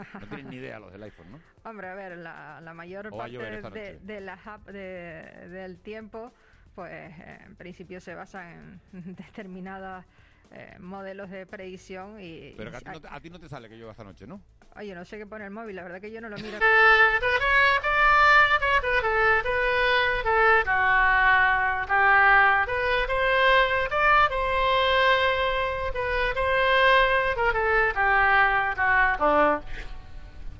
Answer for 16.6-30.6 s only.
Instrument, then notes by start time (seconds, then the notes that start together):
oboe
16.60 A4
17.21 B4
17.39 C#5
17.82 D5
18.60 C#5
18.82 B4
19.02 A4
19.44 B4
20.24 A4
20.65 F#4
21.88 G4
22.67 B4
23.08 C5
23.90 D5
24.29 C5
25.94 B4
26.35 C5
27.36 A#4
27.53 A4
27.94 G4
28.76 F#4
29.19 D4